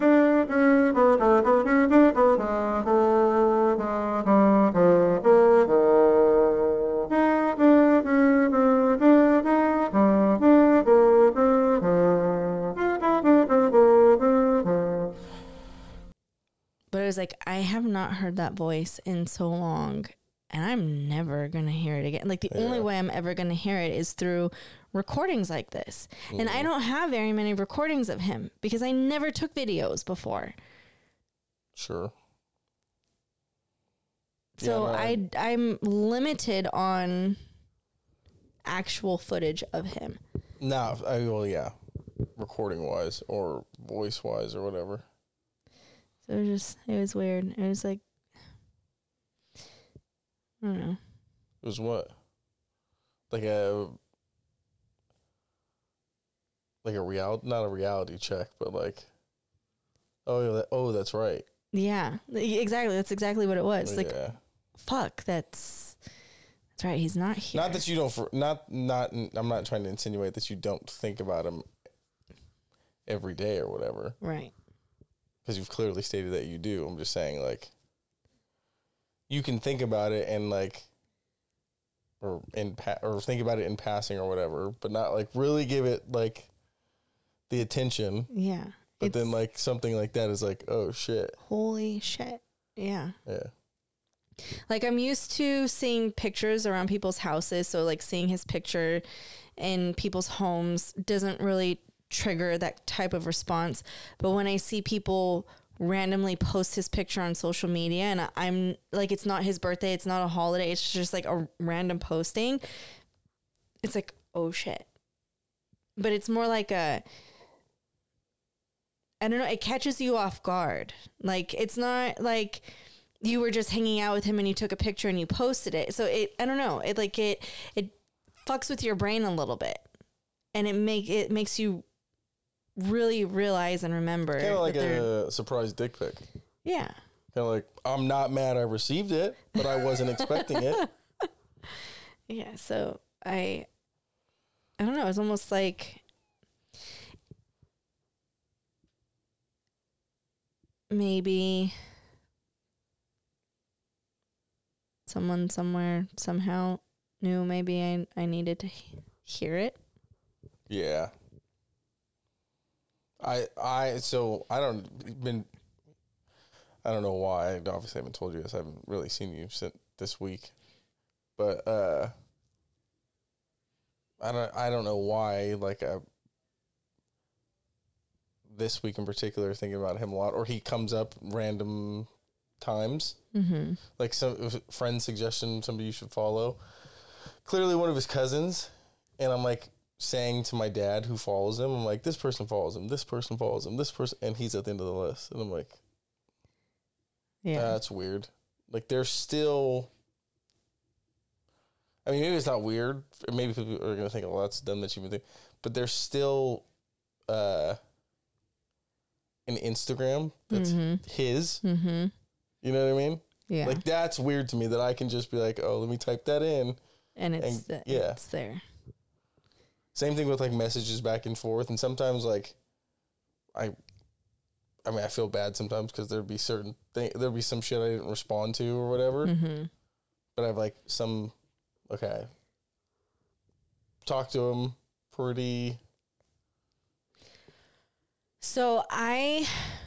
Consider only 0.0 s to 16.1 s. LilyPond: \new Staff \with { instrumentName = "bassoon" } { \time 4/4 \tempo 4 = 127 d'4 cis'4 b8 a8 b8 cis'8 | d'8 b8 gis4 a2 | gis4 g4 f4 ais4 | dis2. dis'4 |
d'4 cis'4 c'4 d'4 | dis'4 g4 d'4 ais4 | c'4 f2 f'8 e'8 | d'8 c'8 ais4 c'4 f4 | }